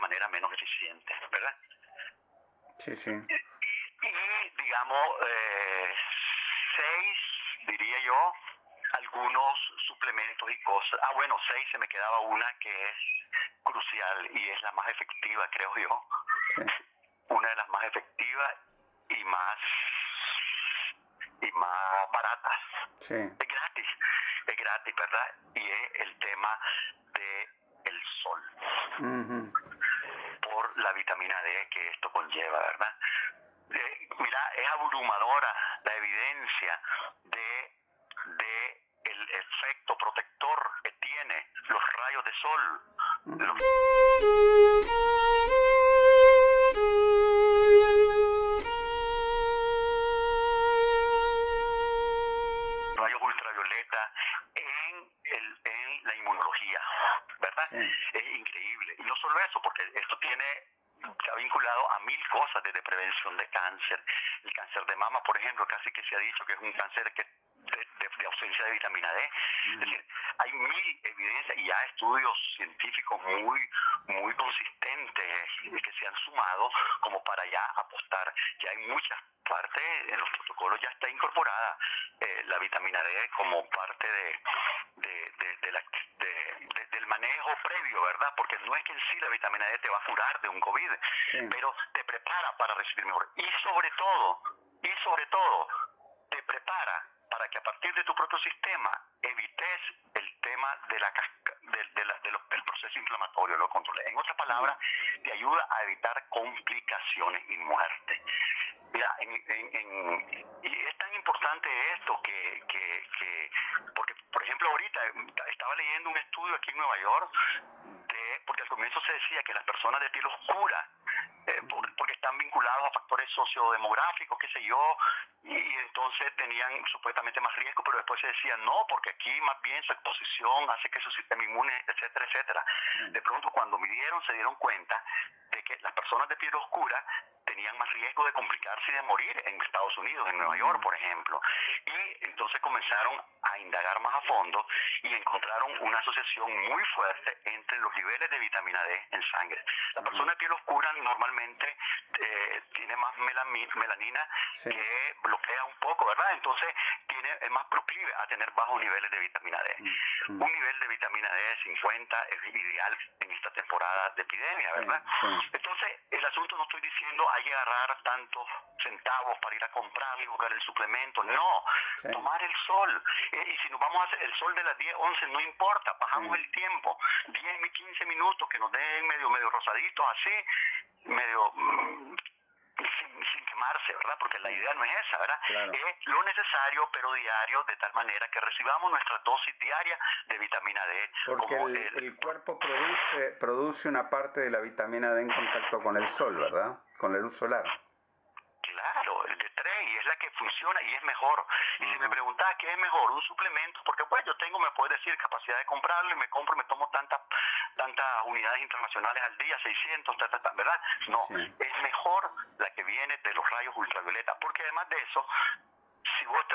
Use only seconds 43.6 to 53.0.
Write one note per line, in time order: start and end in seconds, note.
43.60 44.21 C5
44.21 44.83 G#4
44.87 45.48 A#4
45.48 46.73 C5
46.73 48.61 G#4
48.63 52.96 A#4